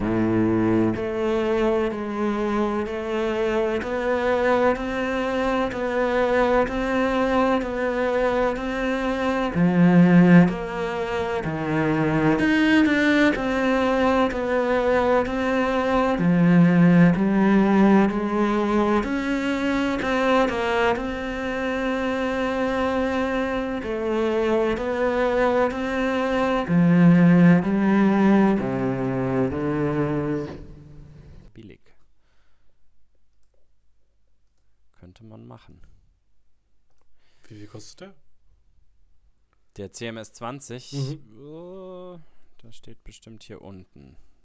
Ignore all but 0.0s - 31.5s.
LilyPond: \new Staff \with { instrumentName = "cello" } { \time 4/4 \tempo 4 = 63 a,4 a4 gis4 a4 | b4 c'4 b4 c'4 | b4 c'4 f4 ais4 | dis4 dis'8 d'8 c'4 b4 |
c'4 f4 g4 gis4 | cis'4 c'8 ais8 c'2~ | c'4 a4 b4 c'4 | f4 g4 c4 d4 | }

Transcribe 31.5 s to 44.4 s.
billig. Könnte man machen. Wie viel kostet der? Der CMS 20, mhm. oh, da steht bestimmt hier unten.